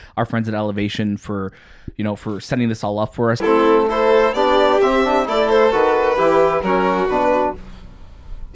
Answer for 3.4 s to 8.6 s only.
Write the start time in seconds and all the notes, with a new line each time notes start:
3.40 A3 C4 E4 A4
3.88 E4 A4 C5
4.33 B3 D4 G4 D5
4.81 C4 E5
5.04 D4
5.24 A3 E4 A4 D5
5.49 C5
5.70 D#3 F#4 B4
6.15 E3 E4 G4
6.61 F#3 C#4 F#4 A#4
7.07 B2 D4 B4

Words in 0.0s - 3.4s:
our friends at elevation for you know for setting this all up for us.